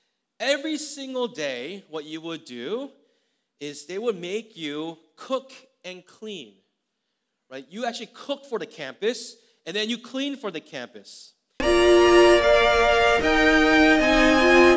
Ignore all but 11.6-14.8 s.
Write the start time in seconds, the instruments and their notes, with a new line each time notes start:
11.60 cello A#3, viola F4, violin D5 A#5
12.41 viola A#4, violin F5
13.20 cello D#4, violin D#5 G5
13.99 cello C4, viola D#4, violin G#5
14.40 viola F4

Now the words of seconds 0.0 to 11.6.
every single day, what you would do is they would make you cook and clean. Right? You actually cook for the campus and then you clean for the campus.